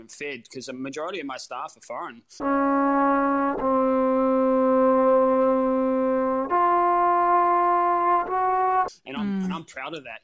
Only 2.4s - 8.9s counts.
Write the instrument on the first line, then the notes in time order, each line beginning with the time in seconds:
trombone
2.40 C#4
3.60 C4
6.49 F4
8.27 F#4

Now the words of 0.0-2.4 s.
and fed. Because the majority of my staff are foreign,